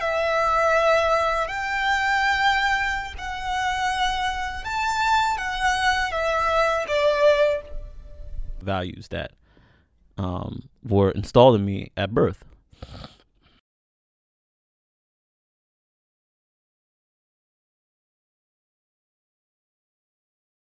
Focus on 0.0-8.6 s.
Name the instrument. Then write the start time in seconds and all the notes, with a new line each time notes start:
violin
0.00 E5
1.47 G5
3.18 F#5
4.64 A5
5.37 F#5
6.11 E5
6.87 D5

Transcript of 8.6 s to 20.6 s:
values that um, were installed in me at birth.